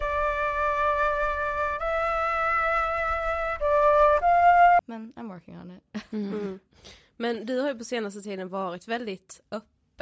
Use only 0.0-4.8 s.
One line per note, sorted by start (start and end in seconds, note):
0.00 1.79 D5
1.79 3.59 E5
3.59 4.19 D5
4.20 4.79 F5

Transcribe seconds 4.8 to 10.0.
Men I'm working on it. Men du har ju på senaste tiden varit väldigt öppen,